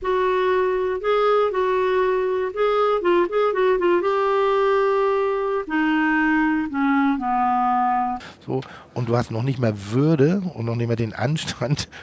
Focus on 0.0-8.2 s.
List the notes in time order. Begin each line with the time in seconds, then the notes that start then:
0.02 F#4
1.00 G#4
1.51 F#4
2.53 G#4
3.01 F4
3.29 G#4
3.53 F#4
3.78 F4
4.01 G4
5.67 D#4
6.69 C#4
7.18 B3